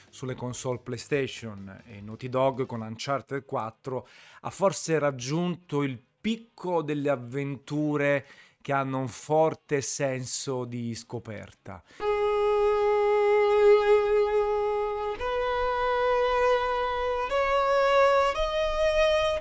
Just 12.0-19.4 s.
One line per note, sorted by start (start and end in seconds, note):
12.00 15.16 G#4
15.19 17.30 B4
17.30 18.34 C#5
18.34 19.40 D#5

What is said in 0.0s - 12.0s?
sulle console PlayStation e Naughty Dog con Uncharted 4 ha forse raggiunto il picco delle avventure che hanno un forte senso di scoperta.